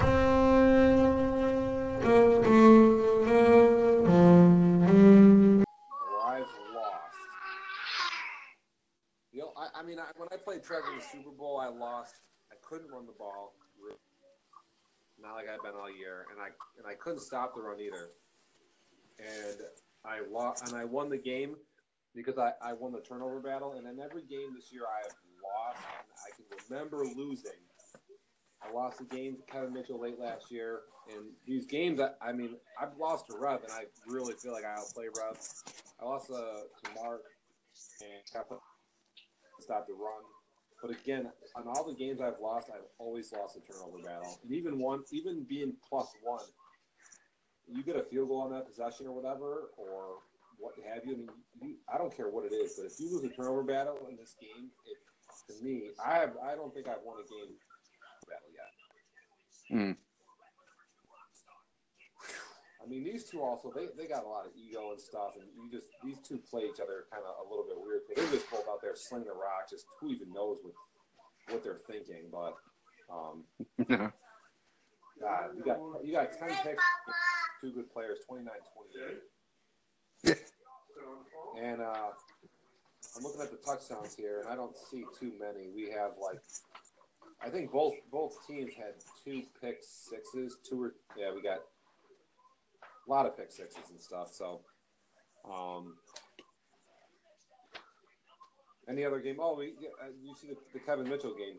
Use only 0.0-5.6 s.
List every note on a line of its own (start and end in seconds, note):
0.00 2.02 C4
2.03 2.44 A#3
2.45 3.25 A3
3.25 4.06 A#3
4.06 4.86 F3
4.86 5.64 G3